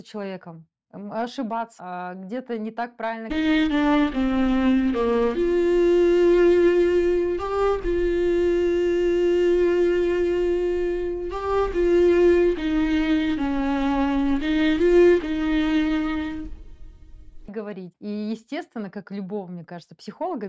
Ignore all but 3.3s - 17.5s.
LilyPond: \new Staff \with { instrumentName = "viola" } { \time 4/4 \tempo 4 = 146 dis'4 d'4 c'2 | ais4 f'2.~ | f'2 g'4 f'4~ | f'1~ |
f'2.~ f'8 g'8~ | g'8 f'2 dis'4.~ | dis'8 cis'2~ cis'8 dis'4 | f'4 dis'2. | }